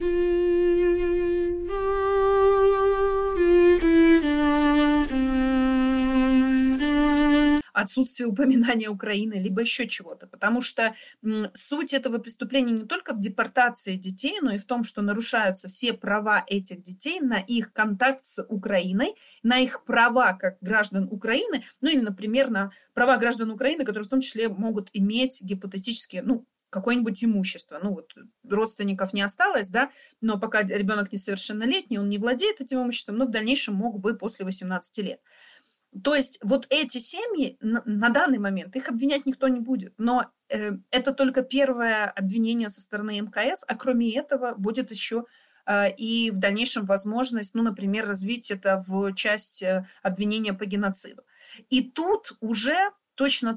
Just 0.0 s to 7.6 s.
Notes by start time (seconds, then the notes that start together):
0.00 F4
1.69 G4
3.36 F4
3.81 E4
4.22 D4
5.09 C4
6.79 D4